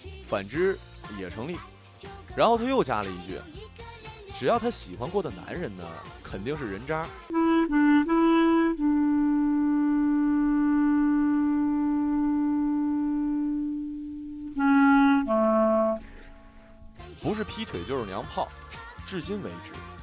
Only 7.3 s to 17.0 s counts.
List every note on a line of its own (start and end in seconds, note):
7.30 7.66 E4
7.68 8.04 D4
8.05 8.74 E4
8.74 14.52 D4
14.55 15.25 C#4
15.25 15.97 A3